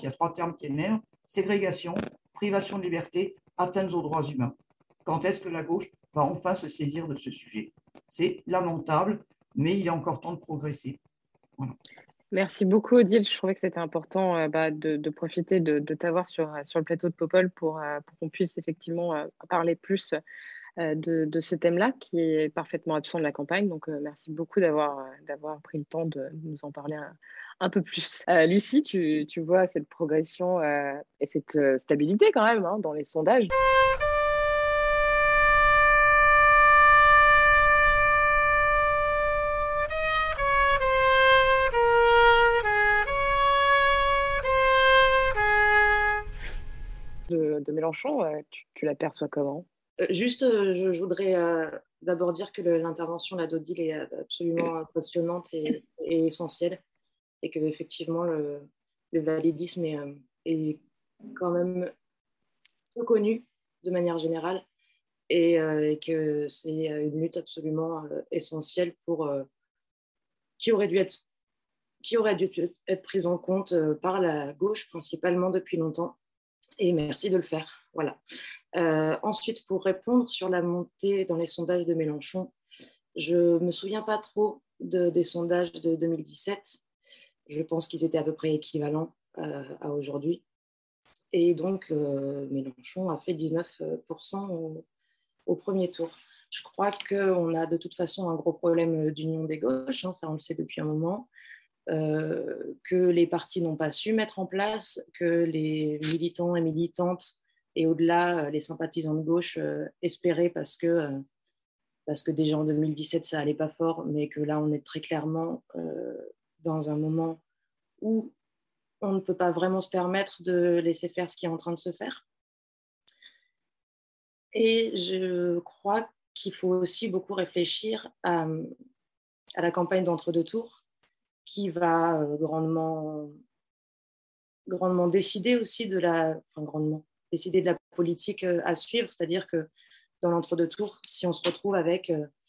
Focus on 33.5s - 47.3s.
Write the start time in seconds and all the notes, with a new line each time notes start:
33.50 C5
34.00 D5
39.89 D#5
40.37 C#5
40.79 C5
41.72 A#4
42.63 G#4
43.06 C#5
44.43 C5
45.34 G#4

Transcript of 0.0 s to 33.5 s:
Il y a trois termes qui émergent ségrégation, privation de liberté, atteinte aux droits humains. Quand est-ce que la gauche va enfin se saisir de ce sujet? C'est lamentable, mais il est encore temps de progresser. Voilà. Merci beaucoup, Odile. Je trouvais que c'était important euh, bah, de, profiter de, t'avoir sur, euh, sur le plateau de Popol pour, euh, pour qu'on puisse effectivement parler plus de, ce thème-là qui est parfaitement absent de la campagne. Donc, merci beaucoup d'avoir d'avoir pris le temps de nous en parler un, peu plus. Lucie, tu, tu, vois cette progression et cette stabilité quand même hein, dans les sondages